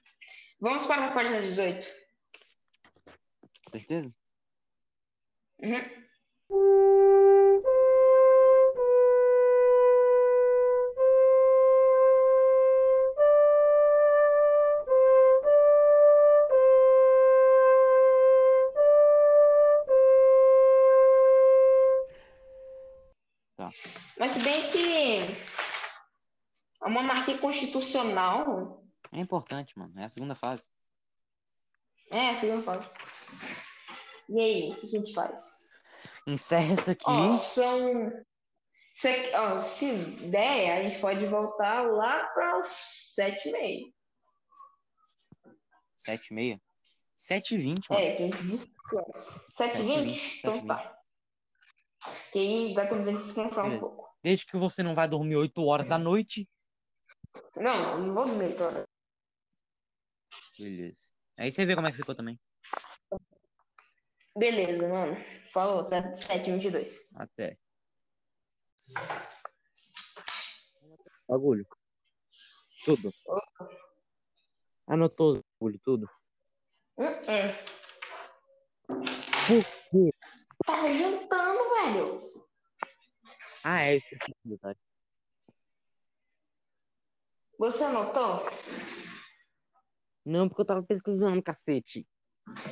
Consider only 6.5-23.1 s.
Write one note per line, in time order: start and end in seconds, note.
6.50 7.61 G4
7.64 8.75 C5
8.75 10.96 B4
10.96 13.17 C5
13.17 14.83 D5
14.86 15.42 C5
15.43 16.49 D5
16.49 18.72 C5
18.75 19.86 D5
19.87 22.10 C5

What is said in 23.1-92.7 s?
Tá. Mas se bem que a monarquia constitucional É importante, mano. É a segunda fase. É a segunda fase. E aí, o que que a gente faz? Encerra isso aqui. Ó, são. Aqui, ó, se der, a gente pode voltar lá para os sete e meia. Sete e meia. Sete e vinte, mano. É, que a gente descansa. Sete e 7h20, vinte? Então 7h20. tá. Que aí dá pra gente descansar um pouco. Desde que você não vai dormir oito horas da noite. Não, não vou dormir toda. Beleza. Aí você vê como é que ficou também. Beleza, mano. Falou, tá 7h22. Até. Bagulho. Tudo. Anotou os bagulho, tudo. Hum, hum. Por quê? Tá jantando, velho. Ah, é, esqueci do detalhe. Você anotou? Não, porque eu tava pesquisando, cacete.